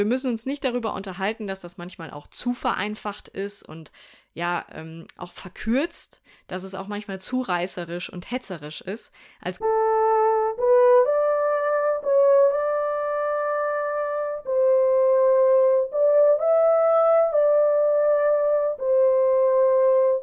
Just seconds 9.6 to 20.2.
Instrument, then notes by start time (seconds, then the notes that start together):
horn
9.60 A4
10.58 B4
11.05 D5
12.03 C#5
12.50 D5
14.45 C5
15.91 D5
16.39 E5
17.32 D5
18.78 C5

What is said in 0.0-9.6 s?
müssen uns nicht darüber unterhalten, dass das manchmal auch zu vereinfacht ist und ja ähm, auch verkürzt, dass es auch manchmal zu reißerisch und hetzerisch ist. Als